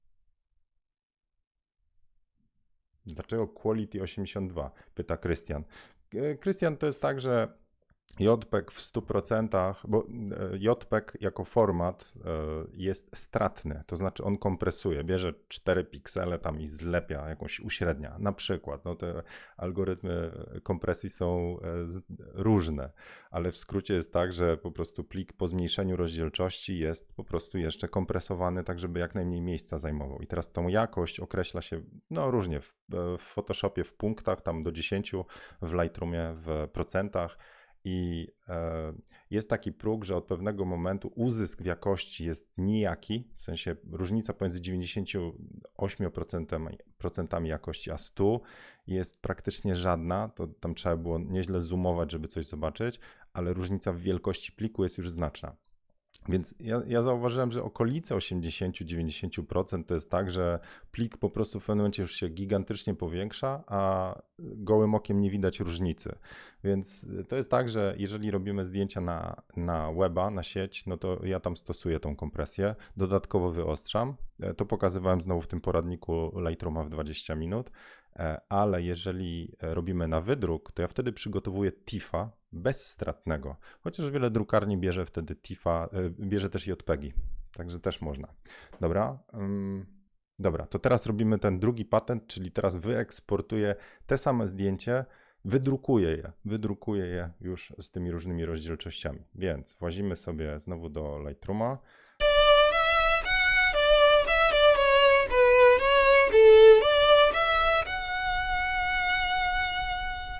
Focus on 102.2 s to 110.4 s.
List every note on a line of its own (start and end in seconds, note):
102.20 102.71 D5
102.71 103.22 E5
103.25 103.73 F#5
103.73 104.24 D5
104.27 104.51 E5
104.51 104.75 D5
104.75 105.27 C#5
105.30 105.78 B4
105.78 106.30 C#5
106.31 106.81 A4
106.81 107.32 D5
107.33 107.84 E5
107.85 110.40 F#5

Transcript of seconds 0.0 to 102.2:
Dlaczego Quality 82? Pyta Krystian. Krystian to jest tak, że JPEG w 100%, bo e, JPEG jako format e, jest stratny, to znaczy on kompresuje, bierze 4 piksele tam i zlepia jakąś uśrednia. Na przykład, no te algorytmy kompresji są e, różne, ale w skrócie jest tak, że po prostu plik po zmniejszeniu rozdzielczości jest po prostu jeszcze kompresowany, tak żeby jak najmniej miejsca zajmował. I teraz tą jakość określa się no różnie w, w Photoshopie w punktach, tam do 10, w Lightroomie w procentach i e, jest taki próg, że od pewnego momentu uzysk w jakości jest nijaki, w sensie różnica pomiędzy 98% jakości a 100 jest praktycznie żadna. To tam trzeba było nieźle zoomować, żeby coś zobaczyć, ale różnica w wielkości pliku jest już znaczna. Więc ja, ja zauważyłem, że okolice 80-90% to jest tak, że plik po prostu w pewnym momencie już się gigantycznie powiększa, a gołym okiem nie widać różnicy. Więc to jest tak, że jeżeli robimy zdjęcia na, na weba, na sieć, no to ja tam stosuję tą kompresję, dodatkowo wyostrzam. E, to pokazywałem znowu w tym poradniku Lightrooma w 20 minut, e, ale jeżeli robimy na wydruk, to ja wtedy przygotowuję TIFA bezstratnego, chociaż wiele drukarni bierze wtedy TIFA, e, bierze też JPEGi, także też można. Dobra. Dobra, to teraz robimy ten drugi patent, czyli teraz wyeksportuję te same zdjęcie, wydrukuję je, wydrukuję je już z tymi różnymi rozdzielczościami. Więc włazimy sobie znowu do Lightrooma,